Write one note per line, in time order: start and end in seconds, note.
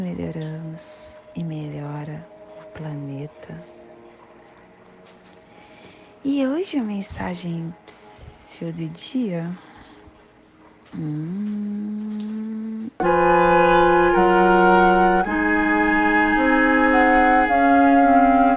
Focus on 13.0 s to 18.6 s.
13.00 14.12 F3
13.00 15.22 F4
13.00 14.12 B4
13.00 14.14 G#5
14.12 15.25 F#3
14.12 15.23 A#4
14.12 15.22 F#5
15.22 16.36 G#3
15.22 17.49 D#4
15.22 18.56 G#4
15.22 16.89 G#5
16.36 17.47 C4
16.91 17.47 F#5
17.47 18.56 C#4
17.47 18.02 C#4
17.47 18.56 F5
18.02 18.56 C4